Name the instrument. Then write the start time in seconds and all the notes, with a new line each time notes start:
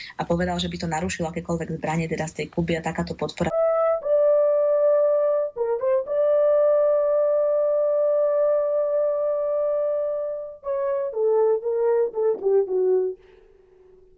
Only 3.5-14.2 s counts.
horn
3.50 E5
4.01 D5
5.56 A#4
5.79 C5
6.06 D5
10.63 C#5
11.13 A4
11.62 A#4
12.13 A4
12.41 G4
12.67 F#4